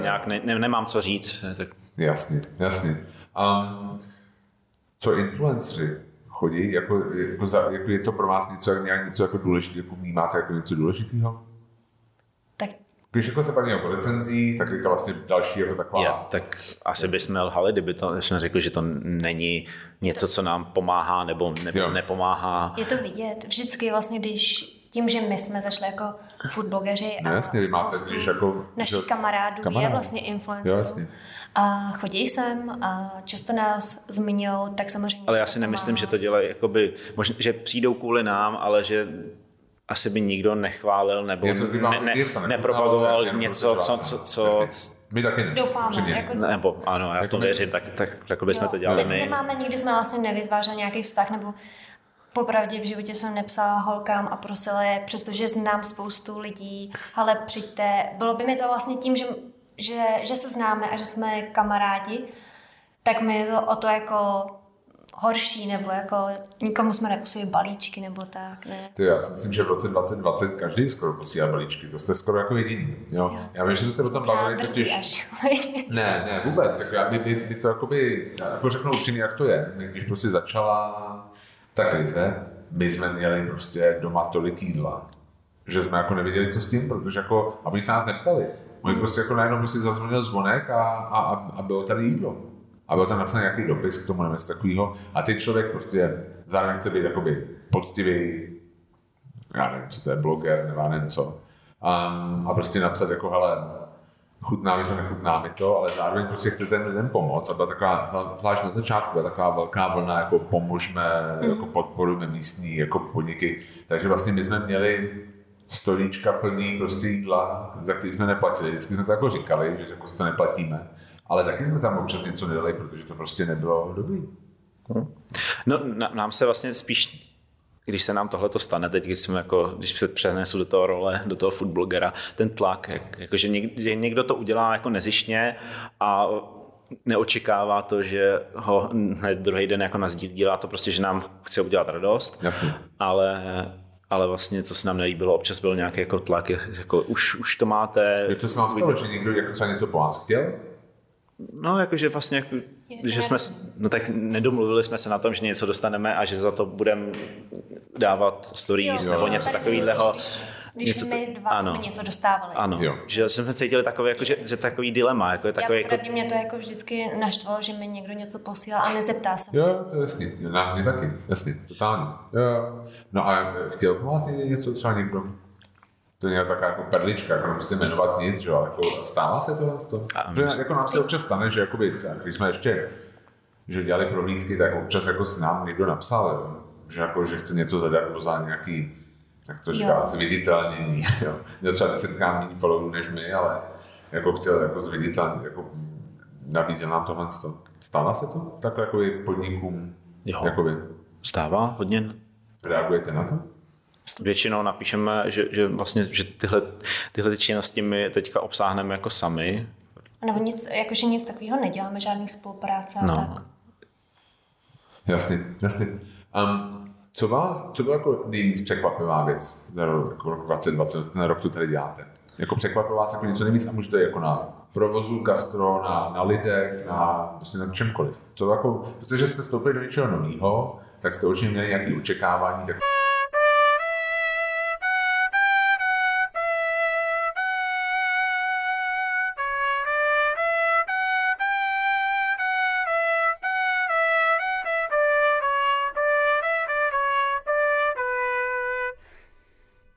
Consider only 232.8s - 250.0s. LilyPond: \new Staff \with { instrumentName = "trumpet" } { \time 4/4 \tempo 4 = 119 cis''4 d''4 e''2 | fis''4 g''4 fis''4 e''4~ | e''4 fis''2.~ | fis''4 cis''4 d''4 e''4 |
fis''4 g''2 fis''4 | e''4 fis''4 e''4 fis''8 e''8 | d''4 cis''4 d''4 e''8 d''8 | cis''4 d''4 b'2 | }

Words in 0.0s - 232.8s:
nějak ne, ne, nemám co říct. Tak Jasně, jasně. Um, co influenceri chodí, jako, jako, za, jako je to pro vás něco, nějak něco jako důležitého, jako vnímáte jako něco důležitého? Když jako se bavíme o recenzích, tak teďka vlastně další jako taková... je, tak asi bychom lhali, kdyby to, jsme řekli, že to není něco, co nám pomáhá nebo ne, Jo. nepomáhá. je to vidět. Vždycky vlastně, když tím, že my jsme zašli jako foodblogeři No a jasně, vy máte když jako... našich že- kamarádů je vlastně jasně. A chodí sem a často nás zmiňují, tak samozřejmě... Ale já si nemyslím, že to dělají, jakoby, možná, že přijdou kvůli nám, ale že asi by nikdo nechválil nebo Něco, ne, ne, nepropagoval jasně, něco, co, co, co. My taky ne. Doufáme, jako- nebo ano, já v Jako tom věřím, tak, tak, tak bychom to dělali my my. nemáme, nikdy jsme vlastně nevytvářeli nějaký vztah, nebo popravdě v životě jsem nepsala holkám a prosila je, přestože znám spoustu lidí, ale přijďte. Bylo by mi to vlastně tím, že, že, že se známe a že jsme kamarádi, tak mi je to o to jako horší, nebo jako nikomu jsme neposílali balíčky, nebo tak, ne. Ty, já si myslím, že v roce 2020 každý skoro posílá balíčky. To jste skoro jako jediný. Jo. Já vím, že jste o tom bavili totiž... Ne, ne, vůbec. Jako já, my, my, my, to jakoby, já jako řeknu upřímně, jak to je. My, když prostě začala ta krize, my jsme měli prostě doma tolik jídla, že jsme jako nevěděli, co s tím, protože jako, a oni se nás neptali. Oni prostě jako najednou prostě zazvonil zvonek a, a, a, a bylo tady jídlo. A byl tam napsán nějaký dopis k tomu nebo něco takového. A ty člověk prostě zároveň chce být jakoby poctivý, já nevím, co to je, bloger, nebo já nevím co. Um, a prostě napsat jako, hele, chutná mi to, nechutná mi to, ale zároveň prostě chce těm lidem pomoct a byla taková, zvlášť na začátku, byla taková velká vlna, jako pomožme, mm. jako podporujeme místní jako podniky. Takže vlastně my jsme měli stolíčka plný prostě jídla, za který jsme neplatili. Vždycky jsme to jako říkali, že jako si to neplatíme. Ale taky jsme tam občas něco nedali, protože to prostě nebylo dobrý. No, na, nám se vlastně spíš když se nám tohle to stane, teď když jsme jako, když se přenesu do toho role, do toho foodblogera, ten tlak, jak, jako, že někdo, někdo to udělá jako nezištně a neočekává to, že ho hned druhý den jako nazdílí, dělá to prostě, že nám chce udělat radost, Jasně. ale ale vlastně, co se nám nelíbilo, občas byl nějaký jako tlak, jako už, už to máte. Je to se vám stalo, že někdo jako třeba něco po vás chtěl? No, jakože vlastně, jako, že jsme, no tak nedomluvili jsme se na tom, že něco dostaneme a že za to budeme dávat stories Jo, nebo jo, něco tak takového. Když, když my dva ano. jsme něco dostávali. Ano, Jo. že jsme cítili takové, jako, že, že takový dilema, jako je takový, Já jako, mě to jako vždycky naštvalo, že mi někdo něco posílá a nezeptá se. Jo, to je jasný. Na mě taky, jasně, totálně. Jo. No a chtěl po vás někdy něco třeba někdo? To je taková jako perlička, jako nemusíte jmenovat nic, že jo, ale jako stává se tohle? To? Že jako nám se občas stane, že jakoby, když jsme ještě že dělali prohlídky, tak občas jako s nám někdo napsal, jo, že, jako, že chce něco zadarmo za nějaký, jak to říká, Jo. zviditelnění. Jo. Měl třeba desetkám méně followů než my, ale jako chtěl jako zviditelnit, jako nabízel nám tohle. Stává se to? Takhle jako podnikům? Jo. Jakoby. stává hodně. Reagujete na to? Většinou napíšeme, že, že vlastně že tyhle, tyhle ty činnosti my teďka obsáhneme jako sami. Nebo nic, jakože nic takového neděláme, žádný spolupráce a No. tak. Jasně, jasně. Um, co vás, co byla jako nejvíc překvapivá věc za rok, jako rok 2020, ten rok, co tady děláte? Jako překvapilo vás jako něco nejvíc a může to jako na provozu, gastro, na, na lidech, na, prostě na čemkoliv. Co jako, protože jste vstoupili do něčeho nového, tak jste určitě měli nějaké očekávání, tak